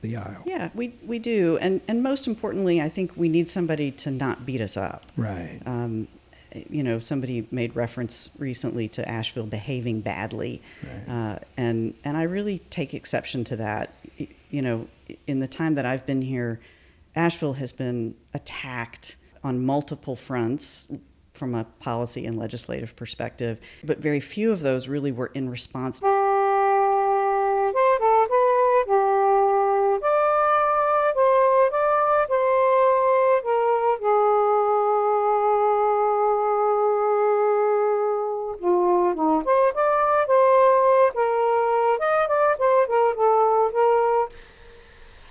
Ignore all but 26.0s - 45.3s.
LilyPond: \new Staff \with { instrumentName = "saxophone" } { \time 4/4 \tempo 4 = 105 g'2. c''8 a'8 | b'4 g'2 d''4~ | d''4 c''4 d''4 c''4~ | c''4 ais'4 gis'2~ |
gis'1~ | gis'2 f'4 dis'8 c''8 | d''4 c''4. ais'4. | dis''8 d''8 c''8 ais'8 a'4 ais'4 | }